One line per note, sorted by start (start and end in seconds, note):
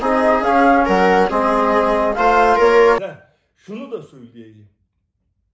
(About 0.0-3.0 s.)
0.00 0.40 C4
0.00 0.44 D#4
0.00 0.85 G#4
0.00 0.43 D#5
0.40 0.84 C#4
0.40 1.29 C#4
0.40 0.86 F5
0.85 1.30 F#3
0.85 1.28 A#4
0.85 1.30 F#5
1.29 2.17 G#3
1.29 2.15 C4
1.29 2.15 G#4
1.29 2.14 D#5
2.14 2.59 A3
2.14 2.98 F4
2.14 2.55 C5
2.14 2.57 F5
2.55 2.98 A#3
2.55 2.98 A#4
2.55 2.98 C#5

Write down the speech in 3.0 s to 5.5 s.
Ha, şunu da söyleyeyim.